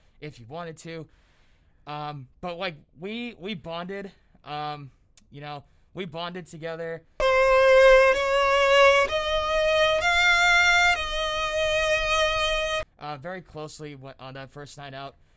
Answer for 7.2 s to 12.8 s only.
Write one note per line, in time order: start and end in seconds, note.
7.20 8.13 C5
8.13 9.07 C#5
9.08 10.01 D#5
10.01 10.95 F5
10.95 12.82 D#5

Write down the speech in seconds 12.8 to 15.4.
uh, very closely on that first night out,